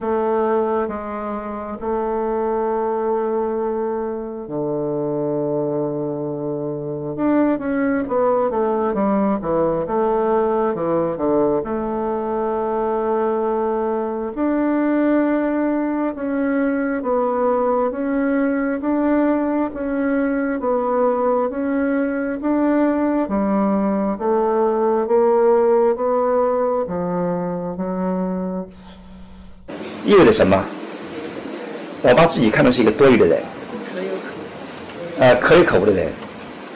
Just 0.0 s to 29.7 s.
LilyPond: \new Staff \with { instrumentName = "bassoon" } { \time 4/4 \tempo 4 = 67 a4 gis4 a2~ | a4 d2. | d'8 cis'8 b8 a8 g8 e8 a4 | e8 d8 a2. |
d'2 cis'4 b4 | cis'4 d'4 cis'4 b4 | cis'4 d'4 g4 a4 | ais4 b4 f4 fis4 | }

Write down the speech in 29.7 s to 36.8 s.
意味着什么？我把自己看作是一个多余的人，可有可无，呃，可有可无的人，